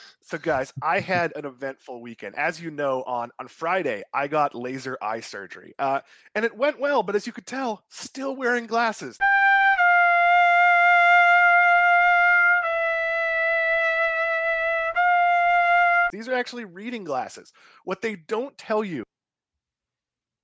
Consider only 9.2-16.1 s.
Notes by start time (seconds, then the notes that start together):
9.20 G5
9.77 F5
12.62 E5
14.95 F5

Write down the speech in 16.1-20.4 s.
These are actually reading glasses. What they don't tell you